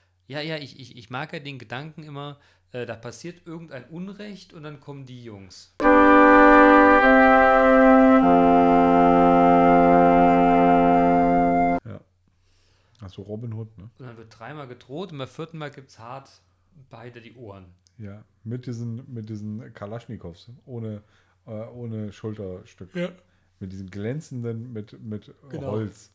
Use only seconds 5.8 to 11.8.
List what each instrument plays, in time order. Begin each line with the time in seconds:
5.80 bassoon B3, clarinet D4, oboe G4, flute D5
7.00 bassoon C4, clarinet C4, flute E5
8.21 bassoon F3, oboe A4, flute F5